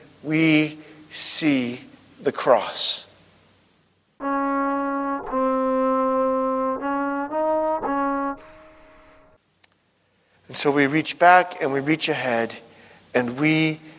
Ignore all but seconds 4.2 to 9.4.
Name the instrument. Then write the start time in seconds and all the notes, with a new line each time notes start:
trombone
4.20 C#4
5.30 C4
6.79 C#4
7.30 D#4
7.85 C#4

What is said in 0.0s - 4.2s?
we see the cross.